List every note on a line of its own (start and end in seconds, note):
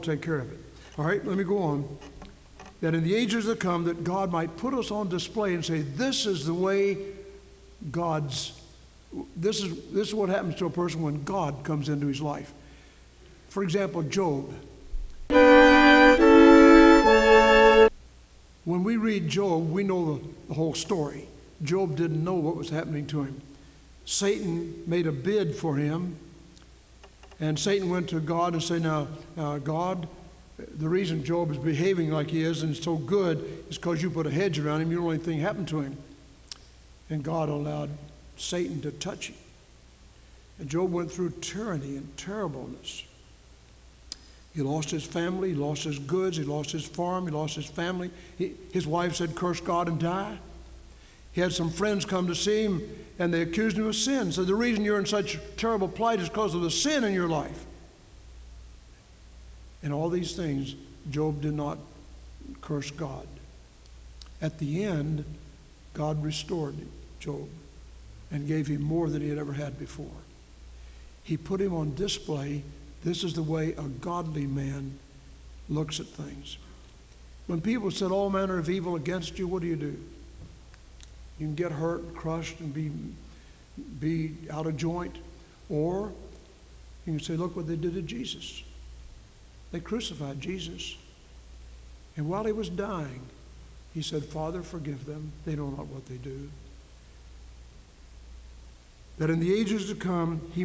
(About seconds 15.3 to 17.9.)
15.30 16.17 B3
15.30 16.16 D4
15.30 16.16 B4
15.30 16.19 G5
16.17 17.03 C#4
16.17 17.02 E4
16.17 17.04 A4
16.17 17.88 A5
17.03 17.88 A3
17.03 17.88 A4
17.03 17.88 C#5